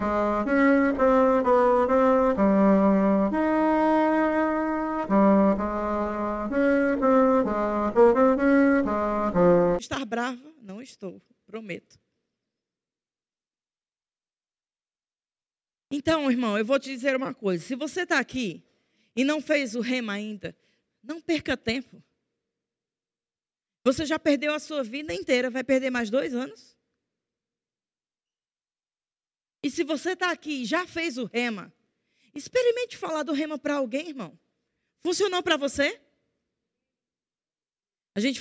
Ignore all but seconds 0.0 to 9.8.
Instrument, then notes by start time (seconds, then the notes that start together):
bassoon
0.00 G#3
0.45 C#4
0.97 C4
1.43 B3
1.87 C4
2.36 G3
3.30 D#4
5.09 G3
5.57 G#3
6.49 C#4
7.00 C4
7.44 G#3
7.95 A#3
8.13 C4
8.36 C#4
8.85 G#3
9.33 F3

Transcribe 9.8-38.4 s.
estar brava, não estou prometo. Então, irmão, eu vou te dizer uma coisa: se você está aqui e não fez o rema ainda, não perca tempo. Você já perdeu a sua vida inteira, vai perder mais dois anos? E se você está aqui e já fez o rema, experimente falar do rema para alguém, irmão. Funcionou para você? A gente